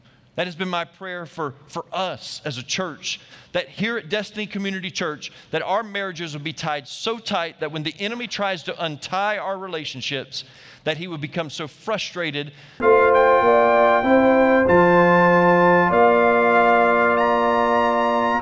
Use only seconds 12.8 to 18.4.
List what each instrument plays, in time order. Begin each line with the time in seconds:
12.80 tuba A3, trombone F4, horn C5, trumpet F5
13.14 trumpet G5
13.40 tuba A#3, horn D5
14.03 tuba C4, trombone E4, horn C5
14.67 tuba F3, trombone F4, trumpet A5
15.88 tuba A#3, horn D5, trumpet F5
17.17 trumpet A#5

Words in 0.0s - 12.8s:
That has been my prayer for, for us as a church, that here at Destiny Community Church, that our marriages would be tied so tight that when the enemy tries to untie our relationships, that he would become so frustrated